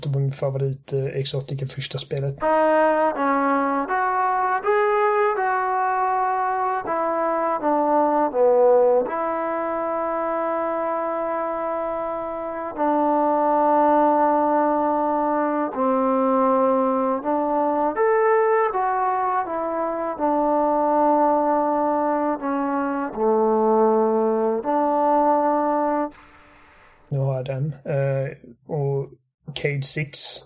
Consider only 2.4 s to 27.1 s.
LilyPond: \new Staff \with { instrumentName = "trombone" } { \time 4/4 \tempo 4 = 81 dis'4 cis'4 fis'4 gis'4 | fis'2 e'4 d'4 | b4 e'2.~ | e'2 d'2~ |
d'2 c'2 | d'4 a'4 fis'4 e'4 | d'2. cis'4 | a2 d'2 | }